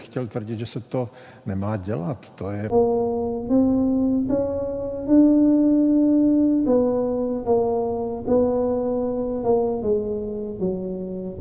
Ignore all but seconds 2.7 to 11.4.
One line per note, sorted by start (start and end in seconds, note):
2.70 3.49 A#3
3.49 4.28 C4
4.29 5.06 C#4
5.06 6.64 D4
6.66 7.45 B3
7.45 8.24 A#3
8.27 9.44 B3
9.44 9.82 A#3
9.82 10.59 G#3
10.59 11.38 F#3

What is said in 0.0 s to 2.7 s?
chtěl tvrdit, že se to nemá dělat. To je